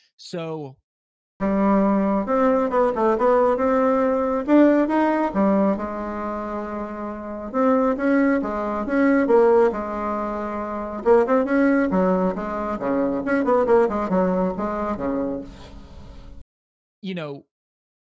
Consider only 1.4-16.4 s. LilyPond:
\new Staff \with { instrumentName = "bassoon" } { \time 4/4 \tempo 4 = 137 g2 c'4 b8 a8 | b4 c'2 d'4 | dis'4 g4 gis2~ | gis2 c'4 cis'4 |
gis4 cis'4 ais4 gis4~ | gis2 ais8 c'8 cis'4 | fis4 gis4 cis4 cis'8 b8 | ais8 gis8 fis4 gis4 cis4 | }